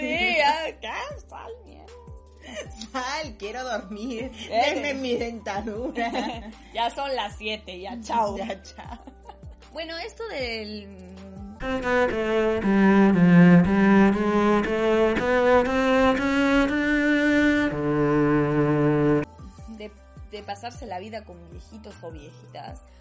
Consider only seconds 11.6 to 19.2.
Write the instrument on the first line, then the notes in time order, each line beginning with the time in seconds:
cello
11.61 C4
11.83 B3
12.11 A3
12.63 G3
13.14 F3
13.65 G3
14.13 G#3
14.65 A3
15.19 B3
15.65 C4
16.18 C#4
16.68 D4
17.71 D3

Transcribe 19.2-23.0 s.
de, de pasarse la vida con viejitos o viejitas,